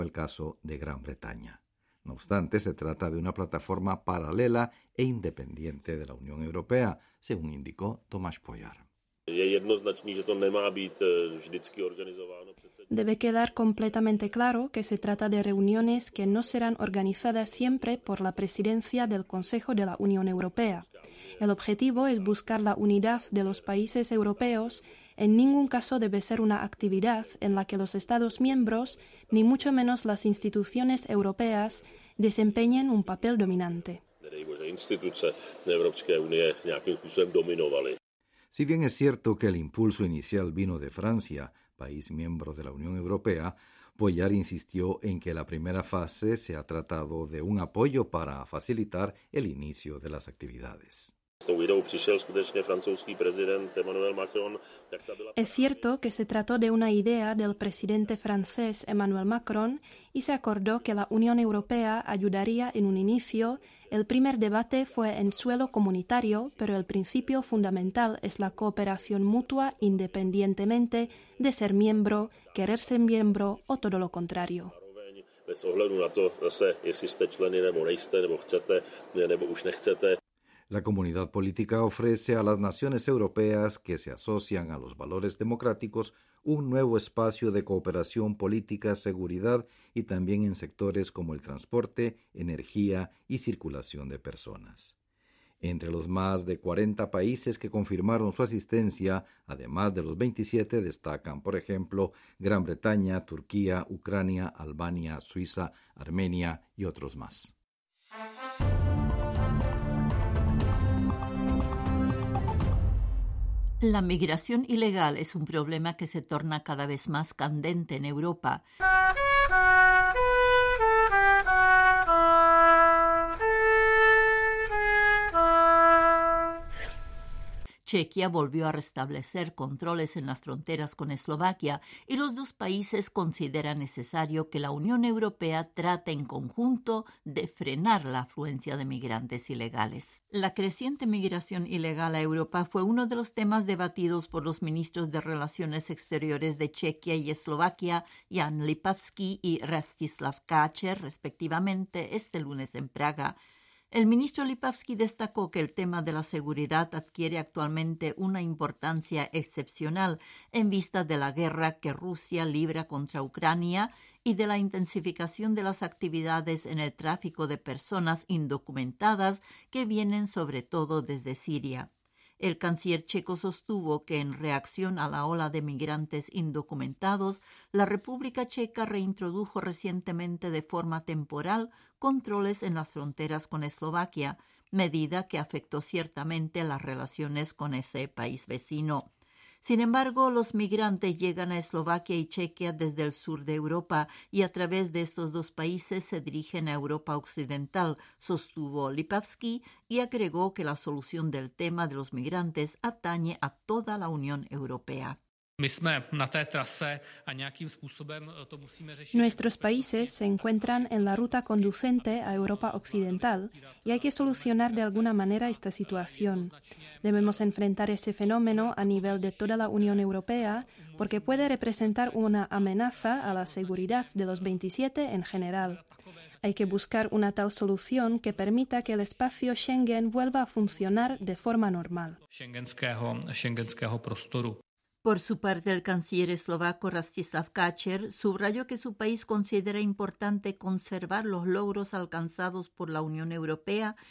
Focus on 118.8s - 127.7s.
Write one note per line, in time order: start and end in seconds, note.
118.80 119.13 F#4
119.16 119.48 C#5
119.49 120.14 F#4
120.14 120.78 B4
120.78 121.10 A4
121.10 121.42 G4
121.45 122.05 F#4
122.05 123.36 E4
123.39 124.69 A4
124.69 125.32 G#4
125.32 126.62 E4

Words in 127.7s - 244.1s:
Chequia volvió a restablecer controles en las fronteras con Eslovaquia y los dos países consideran necesario que la Unión Europea trate en conjunto de frenar la afluencia de migrantes ilegales. La creciente migración ilegal a Europa fue uno de los temas debatidos por los ministros de Relaciones Exteriores de Chequia y Eslovaquia, Jan Lipavsky y Rastislav Kacer, respectivamente, este lunes en Praga. El ministro Lipavsky destacó que el tema de la seguridad adquiere actualmente una importancia excepcional en vista de la guerra que Rusia libra contra Ucrania y de la intensificación de las actividades en el tráfico de personas indocumentadas que vienen sobre todo desde Siria. El canciller checo sostuvo que en reacción a la ola de migrantes indocumentados, la República Checa reintrodujo recientemente de forma temporal controles en las fronteras con Eslovaquia, medida que afectó ciertamente las relaciones con ese país vecino. Sin embargo, los migrantes llegan a Eslovaquia y Chequia desde el sur de Europa y a través de estos dos países se dirigen a Europa Occidental, sostuvo Lipavsky y agregó que la solución del tema de los migrantes atañe a toda la Unión Europea. Nuestros países se encuentran en la ruta conducente a Europa Occidental y hay que solucionar de alguna manera esta situación. Debemos enfrentar ese fenómeno a nivel de toda la Unión Europea porque puede representar una amenaza a la seguridad de los 27 en general. Hay que buscar una tal solución que permita que el espacio Schengen vuelva a funcionar de forma normal. Por su parte, el canciller eslovaco Rastislav Kacer subrayó que su país considera importante conservar los logros alcanzados por la Unión Europea